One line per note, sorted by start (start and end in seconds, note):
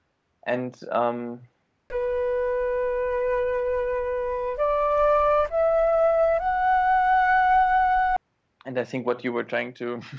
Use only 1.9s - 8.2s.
1.90 4.57 B4
4.57 5.47 D5
5.49 6.39 E5
6.39 8.16 F#5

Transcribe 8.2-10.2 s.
and I think what you were trying to